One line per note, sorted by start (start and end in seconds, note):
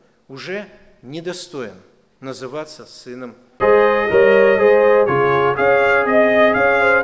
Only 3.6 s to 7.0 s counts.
3.60 4.09 G#3
3.60 4.09 G#4
3.60 4.08 C5
3.60 5.06 D#5
4.10 4.58 G3
4.10 4.58 A#4
4.10 4.59 C#5
4.58 5.08 G#3
4.58 5.07 G#4
4.58 5.07 C5
5.06 5.57 C#3
5.06 5.55 F4
5.06 5.56 G#4
5.06 5.55 C#5
5.55 6.05 C#4
5.55 7.03 G#4
5.55 6.06 C#5
5.55 6.06 F5
6.05 6.54 C4
6.05 6.55 D#5
6.05 6.53 D#5
6.53 7.03 C#4
6.53 6.80 C#5
6.53 7.02 F5
6.80 7.03 C5